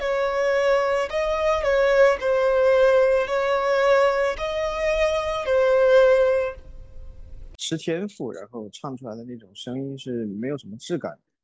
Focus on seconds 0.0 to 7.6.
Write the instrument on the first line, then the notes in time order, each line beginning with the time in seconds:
violin
0.00 C#5
1.10 D#5
1.63 C#5
2.20 C5
3.27 C#5
4.37 D#5
5.45 C5